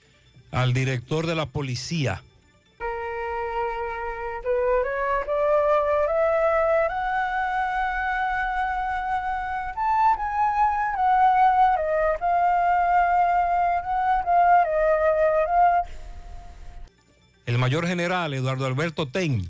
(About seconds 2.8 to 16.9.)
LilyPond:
\new Staff \with { instrumentName = "flute" } { \time 4/4 \tempo 4 = 147 ais'1 | b'4 cis''4 d''2 | e''2 fis''2~ | fis''1~ |
fis''4 a''4 gis''2 | fis''2 dis''4 f''4~ | f''2. fis''4 | f''4 dis''2 f''4 | }